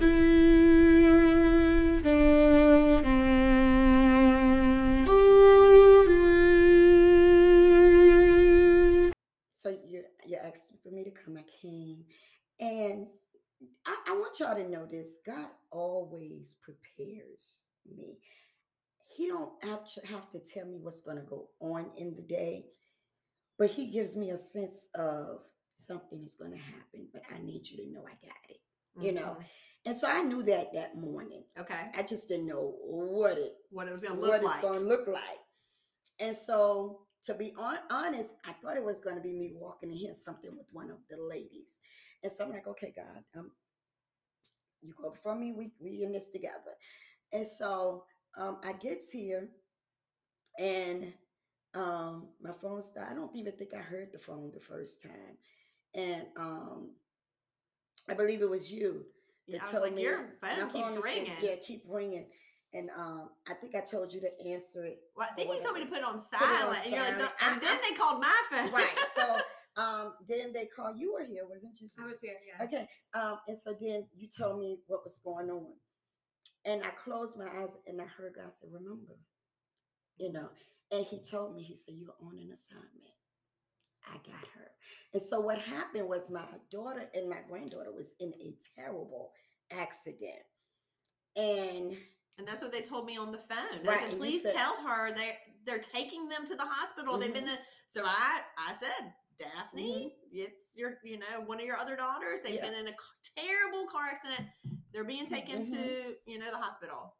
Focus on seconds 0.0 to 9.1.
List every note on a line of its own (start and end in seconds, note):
0.00 2.03 E4
2.03 3.03 D4
3.03 5.06 C4
5.06 6.06 G4
6.06 9.11 F4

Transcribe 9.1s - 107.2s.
so you you asked for me to come. I came, and I, I want y'all to know this: God always prepares me. He don't have to, have to tell me what's going to go on in the day, but He gives me a sense of something is going to happen. But I need you to know I got it. You know, Mhm. and so I knew that that morning. okay, I just didn't know what it what it was going to what look it's like. going to look like. And so, to be on, honest, I thought it was going to be me walking in here something with one of the ladies. And so I'm like, okay, God, um, you go before me. We we in this together. And so um, I gets here, and um, my phone started. I don't even think I heard the phone the first time, and um, I believe it was you Yeah, I was told like, me- your my phone phone keeps is just- ringing. yeah, keep ringing. And um, I think I told you to answer it. Well, I think you told me to put it on it on silent, and you're like, silent. "Don't-" and then they called my phone. Right. So um, then they call you were here, wasn't you? I was here, yeah. Okay. Um, and so then you told me what was going on. And I closed my eyes and I heard God say, Remember, you know. And he told me, he said, You're on an assignment. I got her. And so what happened was my daughter and my granddaughter was in a terrible accident. And And that's what they told me on the phone. They Right, said, please said- tell her they they're taking them to the hospital. They've been Mm-hmm. to, so I I said, Daphne, it's your you know one of your other daughters. They've Yeah. been in a terrible car accident. They're being taken Mm-hmm. to you know the hospital.